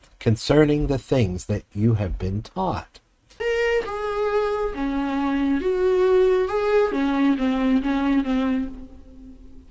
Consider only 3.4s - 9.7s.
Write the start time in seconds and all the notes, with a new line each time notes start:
3.40 A#4
3.85 G#4
4.74 C#4
5.60 F#4
6.48 G#4
6.92 C#4
7.37 C4
7.82 C#4
8.23 C4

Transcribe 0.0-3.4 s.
concerning the things that you have been taught.